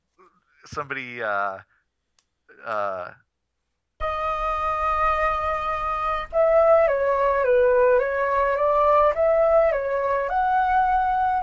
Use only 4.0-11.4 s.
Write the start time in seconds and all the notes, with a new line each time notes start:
4.00 D#5
6.32 E5
6.87 C#5
7.44 B4
7.99 C#5
8.56 D5
9.15 E5
9.72 C#5
10.29 F#5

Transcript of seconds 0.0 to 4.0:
somebody uh uh